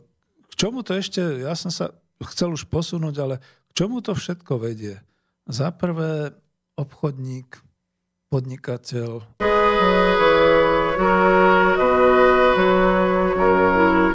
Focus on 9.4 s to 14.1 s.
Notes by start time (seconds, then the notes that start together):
9.40 G#3 G#4 B4 D#5
9.79 F#3
10.17 E3 C#5
10.95 F#3 F#4 A#4
11.75 B2 B4 D#5
12.55 F#3 C#5
13.35 F#2 A#4
13.74 E4